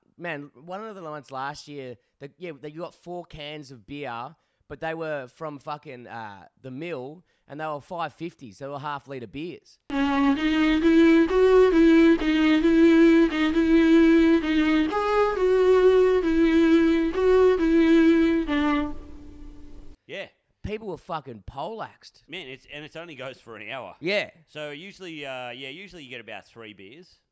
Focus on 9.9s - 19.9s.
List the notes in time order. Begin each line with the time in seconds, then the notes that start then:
9.90 C#4
10.36 D#4
10.81 E4
11.29 F#4
11.71 E4
12.20 D#4
12.61 E4
13.31 D#4
13.52 E4
14.41 D#4
14.91 G#4
15.36 F#4
16.22 E4
17.14 F#4
17.58 E4
18.46 D4